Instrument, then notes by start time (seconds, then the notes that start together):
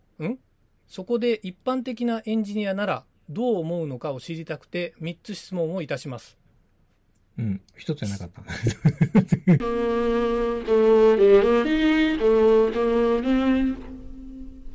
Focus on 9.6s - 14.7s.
viola
9.60 A#3
10.67 A3
11.18 G3
11.42 A#3
11.65 D#4
12.20 A3
12.74 A#3
13.23 C4